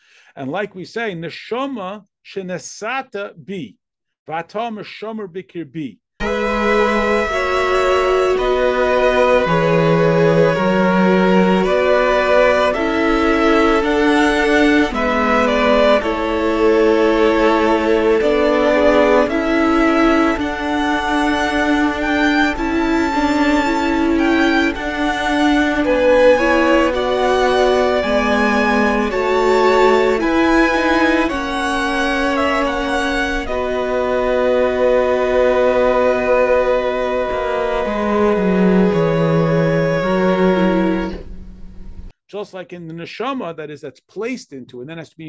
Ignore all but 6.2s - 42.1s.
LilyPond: <<
  \new Staff \with { instrumentName = "violin" } { \time 4/4 \tempo 4 = 55 e''2 dis''4 cis''4~ | cis''4 d''4 e''4 fis''4 | e''8 d''8 cis''2 d''4 | e''4 fis''4. g''8 a''4~ |
a''8 g''8 fis''4 gis''4 fis''4 | gis''4 a''4 gis''4 fis''4 | e''16 fis''8. dis''2.~ | dis''2 cis''2 | }
  \new Staff \with { instrumentName = "violin" } { \time 4/4 b'4 cis''4 b'2 | ais'4 b'4 a'2 | b'4 a'2~ a'8 gis'8 | a'1~ |
a'2 b'8 cis''8 d''4~ | d''4 cis''4 b'4 cis''4~ | cis''4 b'2.~ | b'2. ais'4 | }
  \new Staff \with { instrumentName = "viola" } { \time 4/4 gis'4 fis'2 gis'4 | fis'2 e'4 d'4 | b4 e'2 d'4 | e'4 d'2 e'8 d'8 |
e'4 d'4. e'8 fis'4 | b4 fis'4 e'8 dis'8 cis'4~ | cis'4 fis'2.~ | fis'4 gis'2 fis'8 e'8 | }
  \new Staff \with { instrumentName = "cello" } { \time 4/4 gis4 ais4 b4 e4 | fis4 b4 cis'4 d'4 | gis4 a2 b4 | cis'4 d'2 cis'4~ |
cis'4 d'4 b2 | gis4 a4 e'4 ais4~ | ais4 b2.~ | b8 ais8 gis8 fis8 e4 fis4 | }
>>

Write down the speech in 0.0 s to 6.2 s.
And like we say, neshama shenesata bi, vata meshomer bikir bi.